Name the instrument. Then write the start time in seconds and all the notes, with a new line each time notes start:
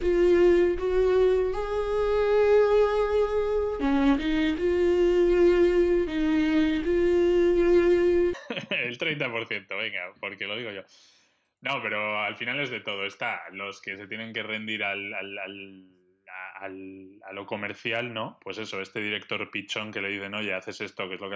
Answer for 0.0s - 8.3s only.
viola
0.01 F4
0.78 F#4
1.53 G#4
3.79 C#4
4.18 D#4
4.57 F4
6.07 D#4
6.84 F4